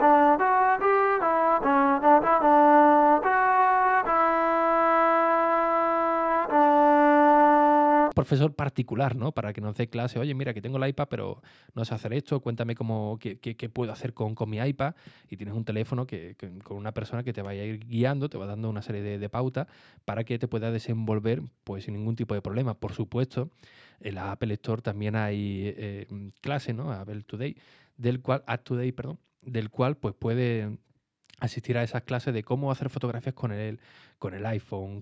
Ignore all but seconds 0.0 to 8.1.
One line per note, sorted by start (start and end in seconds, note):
0.00 0.38 D4
0.38 0.79 F#4
0.80 1.21 G4
1.21 1.61 E4
1.63 2.01 C#4
2.01 2.21 D4
2.22 2.40 E4
2.40 3.21 D4
3.23 4.04 F#4
4.05 6.49 E4
6.49 8.11 D4